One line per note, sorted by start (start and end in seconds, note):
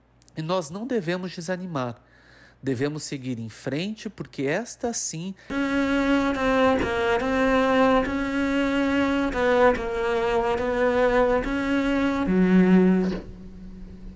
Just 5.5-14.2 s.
5.50 6.35 C#4
6.35 6.77 C4
6.82 7.20 A#3
7.20 8.04 C4
8.05 9.32 C#4
9.33 9.75 B3
9.76 10.58 A#3
10.58 11.42 B3
11.44 12.26 C#4
12.26 13.11 F#3